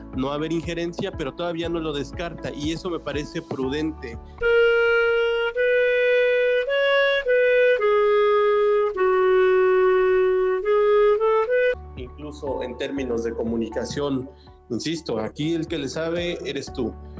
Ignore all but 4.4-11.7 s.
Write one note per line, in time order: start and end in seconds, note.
4.41 5.54 A#4
5.54 6.66 B4
6.66 7.23 C#5
7.25 7.78 B4
7.78 8.91 G#4
8.94 10.62 F#4
10.62 11.17 G#4
11.17 11.45 A4
11.47 11.74 B4